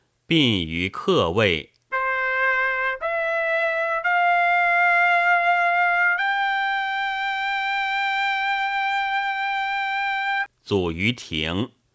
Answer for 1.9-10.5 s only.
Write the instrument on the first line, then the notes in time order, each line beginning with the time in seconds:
trumpet
1.92 C5
3.01 E5
4.03 F5
6.17 G5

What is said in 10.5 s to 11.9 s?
祖于庭，